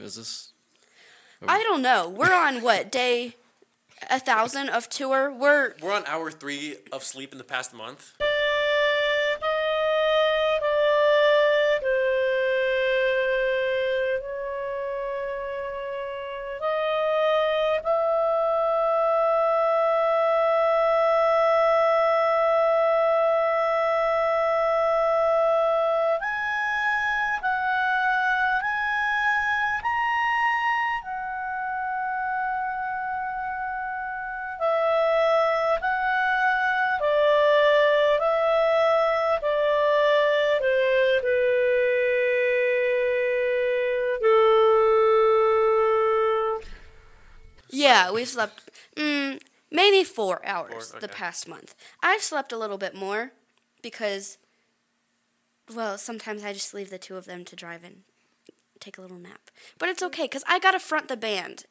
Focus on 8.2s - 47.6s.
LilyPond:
\new Staff \with { instrumentName = "clarinet" } { \time 4/4 \tempo 4 = 50 d''4 dis''4 d''4 c''4~ | c''4 cis''2 dis''4 | e''1~ | e''2. gis''4 |
fis''4 gis''4 ais''4 fis''4~ | fis''2 e''4 fis''4 | d''4 e''4 d''4 c''8 b'8~ | b'2 a'2 | }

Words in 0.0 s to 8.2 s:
Is this. I don't know. We're on what day? A thousand of tour. We're We're on hour three of sleep in the past month.